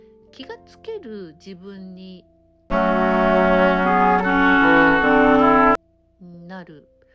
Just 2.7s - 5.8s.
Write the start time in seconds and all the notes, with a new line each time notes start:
2.70 F#3 A3 C#4 F#4
3.83 B3 G#4
4.19 C#4 F#4 A4
4.60 E3
5.00 D3 C4
5.39 E4